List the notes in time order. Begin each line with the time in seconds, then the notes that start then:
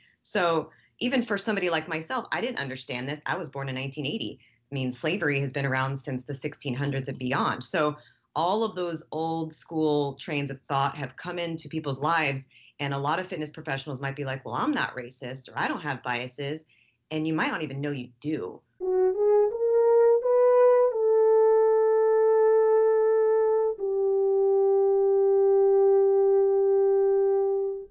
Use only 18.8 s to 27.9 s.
18.80 F#4
19.14 G#4
19.50 A#4
20.22 B4
20.91 A4
23.78 G4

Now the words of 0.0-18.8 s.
So even for somebody like myself, I didn't understand this. I was born in 1980. I mean, slavery has been around since the 1600s and beyond. So all of those old school trains of thought have come into people's lives. And a lot of fitness professionals might be like, well, I'm not racist or I don't have biases. And you might not even know you do.